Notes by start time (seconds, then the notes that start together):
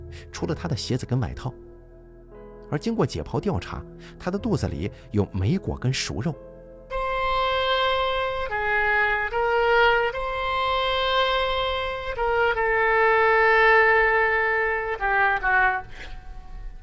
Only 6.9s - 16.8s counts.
6.90 C5
8.49 G#4
9.31 A#4
10.12 C5
12.16 A#4
12.54 A4
14.99 G4
15.41 F#4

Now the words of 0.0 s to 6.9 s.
除了他的鞋子跟外套，而经过解剖调查，他的肚子里有莓果跟熟肉。